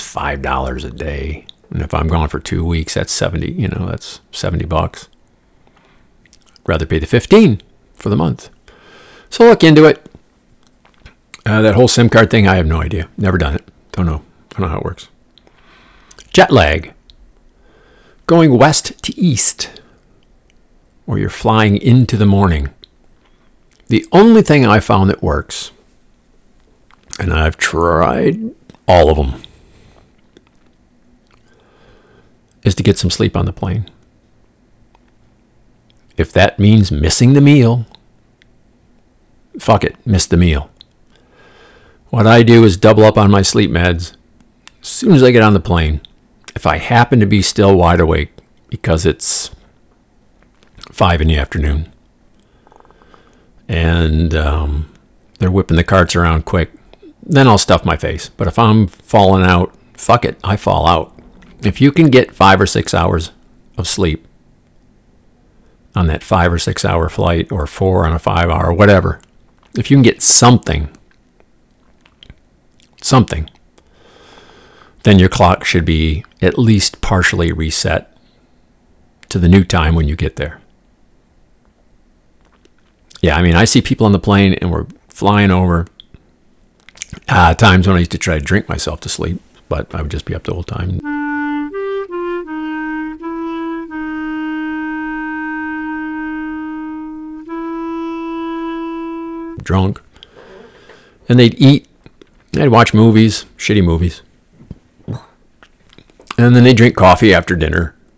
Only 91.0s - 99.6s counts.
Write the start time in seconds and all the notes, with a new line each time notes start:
91.00 D4
91.70 G4
92.08 F4
92.43 D#4
93.19 E4
93.87 D#4
97.45 E4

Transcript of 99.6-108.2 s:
drunk. And they'd eat, they'd watch movies, shitty movies. And then they drink coffee after dinner.